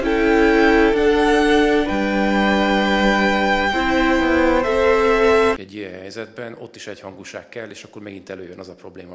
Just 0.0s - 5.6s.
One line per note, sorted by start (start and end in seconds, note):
0.00 0.92 C#4
0.00 0.95 E4
0.00 1.85 A4
0.00 0.95 G5
0.92 1.85 D4
0.92 3.72 D4
0.92 1.87 F#5
1.85 3.73 G3
1.85 3.70 B4
1.85 4.63 G5
3.72 4.19 C4
3.72 4.63 E4
3.72 5.57 C5
4.19 4.65 B3
4.63 5.57 C4
4.63 5.55 A4
4.63 5.55 E5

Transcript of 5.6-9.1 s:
egy ilyen helyzetben, ott is egy hangúság kell, és akkor megint előjön az a probléma,